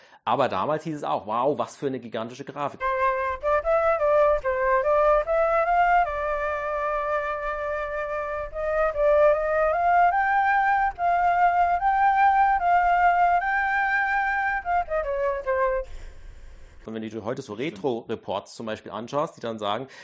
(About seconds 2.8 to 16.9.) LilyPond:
\new Staff \with { instrumentName = "flute" } { \time 4/4 \tempo 4 = 147 c''4. d''8 e''4 d''4 | c''4 d''4 e''4 f''4 | d''1~ | d''2 dis''4 d''4 |
dis''4 f''4 g''2 | f''2 g''2 | f''2 g''2~ | g''4 f''8 dis''8 cis''4 c''4 | }